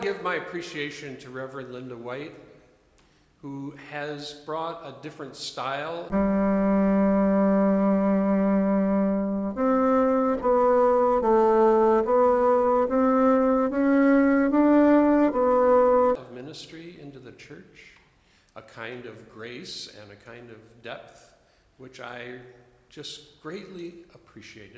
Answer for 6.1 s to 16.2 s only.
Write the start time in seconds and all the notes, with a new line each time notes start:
6.10 G3
9.54 C4
10.41 B3
11.21 A3
12.05 B3
12.88 C4
13.70 C#4
14.50 D4
15.32 B3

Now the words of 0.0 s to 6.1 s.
give my appreciation to Reverend Linda White, who has brought a different style